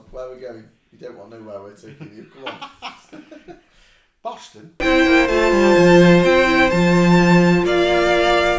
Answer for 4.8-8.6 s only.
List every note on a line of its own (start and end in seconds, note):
4.80 5.06 C4
4.80 5.29 E4
4.80 7.65 C5
4.80 5.27 G5
5.06 5.28 A#3
5.28 5.51 A3
5.28 6.46 F4
5.28 6.22 A5
5.52 5.75 G3
5.77 6.24 F3
6.24 6.71 C4
6.24 6.69 G5
6.46 6.69 E4
6.69 7.63 F3
6.69 8.59 F4
6.69 7.64 A5
7.63 8.58 A#3
7.63 8.59 D5
7.63 8.59 F5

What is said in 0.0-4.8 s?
Where are we going? You don't want to know where we're taking you. Come on. Boston?